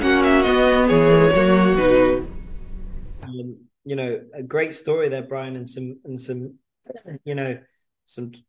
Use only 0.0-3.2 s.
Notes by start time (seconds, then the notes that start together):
0.00 A#3 C#4 F#4 F#5
0.23 E5
0.42 B3 D#5
0.49 B3
0.87 E3 G#4 C#5
1.11 A#3
1.17 G#3
1.34 F#3 A#3 F#4
1.75 B2 D#4 B4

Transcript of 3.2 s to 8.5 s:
Um, you know, a great story there, Bryan, and some and some, you know, some